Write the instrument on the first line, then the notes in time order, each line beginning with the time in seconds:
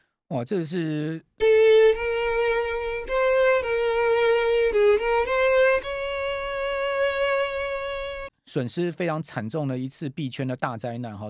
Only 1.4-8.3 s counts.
violin
1.40 A4
1.95 A#4
3.08 C5
3.62 A#4
4.72 G#4
4.98 A#4
5.25 C5
5.83 C#5